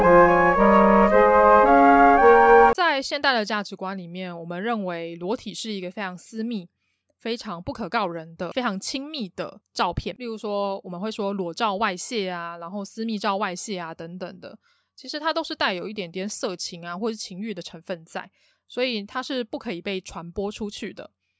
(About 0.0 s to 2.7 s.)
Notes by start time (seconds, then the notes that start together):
0.00 F3 F4 C5 G#5
0.27 C#5
0.54 G3 A#4 D#5
1.10 G#3 G#4 C5
1.62 C#4 C#5 F5
2.16 A#3 G5
2.22 A#4